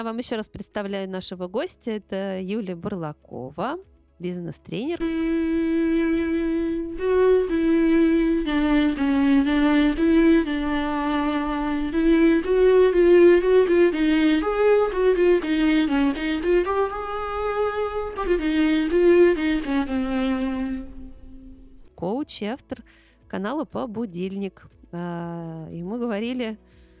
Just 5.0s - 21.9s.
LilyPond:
\new Staff \with { instrumentName = "viola" } { \time 4/4 \tempo 4 = 121 e'1 | fis'4 e'2 d'4 | cis'4 d'4 e'4 d'4~ | d'2 e'4 fis'4 |
f'4 fis'8 f'8 dis'4 gis'4 | fis'8 f'8 dis'4 cis'8 dis'8 f'8 g'8 | gis'2~ gis'8 g'16 f'16 dis'4 | f'4 dis'8 cis'8 c'2 | }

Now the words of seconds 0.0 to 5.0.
вам еще раз представляю нашего гостя. Это Юлия Бурлакова, бизнес-тренер,